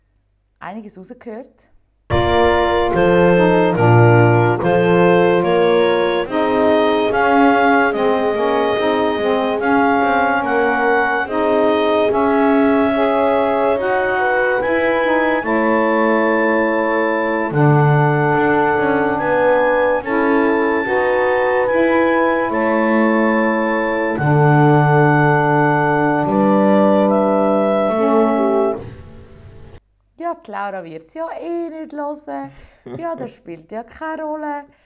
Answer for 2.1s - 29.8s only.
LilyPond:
<<
  \new Staff \with { instrumentName = "clarinet" } { \time 4/4 \tempo 4 = 72 d''4 c''4 ais'4 c''4 | cis''4 dis''4 f''4 dis''4~ | dis''4 f''4 fis''4 dis''4 | e''2 fis''4 gis''4 |
a''2~ a''8 fis''4.~ | fis''8 gis''4 a''2 gis''8~ | gis''8 a''2 fis''4.~ | fis''4 d''4 e''2 | }
  \new Staff \with { instrumentName = "horn" } { \time 4/4 ais'4 a'4 f'4 a'4 | ais'4 gis'2.~ | gis'2 ais'4 gis'4~ | gis'4 cis''4. b'4. |
cis''2~ cis''8 a'4.~ | a'8 b'4 a'4 b'4.~ | b'8 cis''2 a'4.~ | a'4 b'2 a'8 g'8 | }
  \new Staff \with { instrumentName = "saxophone" } { \time 4/4 f'4. dis'8 d'4 f'4~ | f'4 dis'4 cis'4 c'8 cis'8 | dis'8 c'8 cis'2 dis'4 | cis'4 gis'4 fis'4 e'8 dis'8 |
e'2~ e'8 d'4.~ | d'4. e'4 fis'4 e'8~ | e'2~ e'8 d'4.~ | d'2. cis'4 | }
  \new Staff \with { instrumentName = "double bass" } { \time 4/4 ais4 f4 ais,4 f4 | ais4 c'4 cis'4 gis8 ais8 | c'8 gis8 cis'8 c'8 ais4 c'4 | cis'2 dis'4 e'4 |
a2~ a8 d4 d'8 | cis'8 b4 cis'4 dis'4 e'8~ | e'8 a2 d4.~ | d4 g2 a4 | }
>>